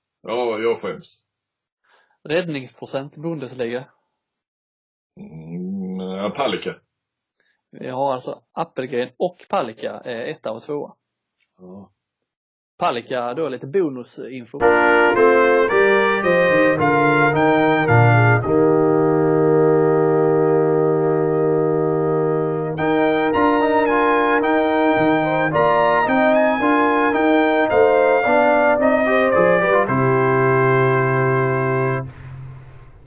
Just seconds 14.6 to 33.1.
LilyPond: <<
  \new Staff \with { instrumentName = "trumpet" } { \time 4/4 \tempo 4 = 110 ais'4 c''4 d''4 dis''4 | f''4 g''4 f''4 dis''4~ | dis''1~ | dis''2. g''4 |
ais''4 gis''4 g''2 | ais''4 g''8 gis''4. g''4 | f''2 dis''4 d''4 | c''1 | }
  \new Staff \with { instrumentName = "horn" } { \time 4/4 f'2 ais'4 c''4 | ais'2~ ais'8 gis'8 g'4~ | g'1~ | g'2. ais'4~ |
ais'2.~ ais'8 c''8 | d''4 dis''4 ais'2 | c''4 d''4. c''4 b'8 | g'1 | }
  \new Staff \with { instrumentName = "trombone" } { \time 4/4 d'4 c'4 g'2 | f'4 dis'4 d'4 ais4~ | ais1~ | ais2. dis'4 |
f'8 dis'8 f'4 dis'2 | f'4 dis'4 f'4 dis'4~ | dis'4 d'4 dis'8 g'8 gis'8 g'16 f'16 | e'1 | }
  \new Staff \with { instrumentName = "tuba" } { \time 4/4 ais4 a4 g4 f8 dis8 | d4 dis4 ais,4 dis4~ | dis1~ | dis2. dis'4 |
d'2 dis'4 dis4 | ais4 c'4 d'4 dis'4 | a4 b4 c'4 f8 g8 | c1 | }
>>